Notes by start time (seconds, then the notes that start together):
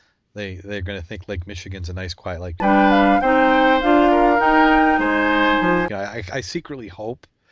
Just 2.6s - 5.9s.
2.60 G3 D4 B4 G5
2.91 F5
3.20 C4 D#4 C5 G5
3.80 D4 F4 F5
4.11 A#4
4.37 D#4 G5
4.98 G#3 C5 G#5
5.60 F3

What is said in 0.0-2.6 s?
they they're going to think Lake Michigan's a nice quiet lake.